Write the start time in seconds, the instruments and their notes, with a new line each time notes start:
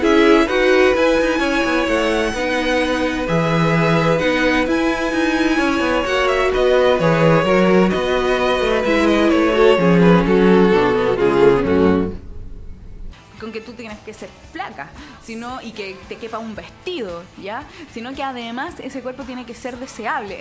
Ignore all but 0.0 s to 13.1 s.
0.00 cello C#4, viola E4, violin G#4 E5
0.46 cello D#4, viola F#4, violin B4 F#5
0.94 viola E4, cello E4, violin G#5
1.19 cello D#4
1.38 cello C#4, violin C#5
1.63 cello B3
1.87 cello A3, violin F#5
2.33 cello B3, viola D#4, violin B4
3.27 cello E3, viola G#4, violin E5
4.18 cello B3, viola D#4, violin F#5
4.66 cello E4, viola E4, violin G#5
5.12 cello D#4
5.56 cello C#4, violin C#5
5.80 cello B3
6.05 cello A#3, viola F#4, violin F#5
6.27 violin E5
6.52 cello B3, violin B4 D#5
6.99 cello E3, viola G#4, violin C#5
7.44 cello F#3, viola F#4, violin A#4
7.89 cello B3, violin B4 D#5
8.60 cello A3
8.84 cello G#3, viola E4, violin E5
9.06 violin D#5
9.29 cello A3, violin C#5
9.52 viola F#4, violin A4
9.77 cello F3, viola C#4, violin G#4
10.00 violin B4
10.26 cello F#3, violin F#4 A4
10.72 cello B2, viola D4
10.93 viola B3
11.16 cello C#3, viola G#3, violin F4 G#4
11.40 viola A3
11.55 viola B3, violin C#4
11.64 cello F#2, viola A3, violin F#4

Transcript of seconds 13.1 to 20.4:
con que tú tienes que ser flaca, sino y que te quepa un vestido, ¿ya? Sino que además ese cuerpo tiene que ser deseable.